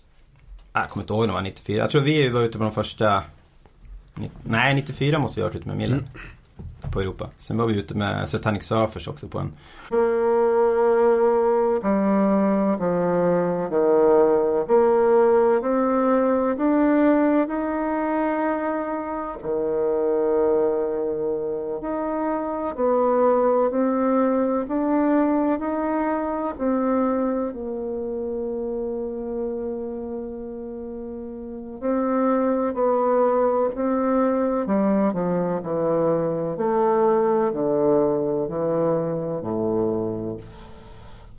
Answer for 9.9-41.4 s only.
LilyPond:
\new Staff \with { instrumentName = "bassoon" } { \time 4/4 \tempo 4 = 63 ais2 g4 f4 | dis4 ais4 c'4 d'4 | dis'2 dis2~ | dis8 dis'4 b4 c'4 d'8~ |
d'8 dis'4 c'4 ais4.~ | ais2. c'4 | b4 c'4 g8 f8 e4 | a4 d4 e4 a,4 | }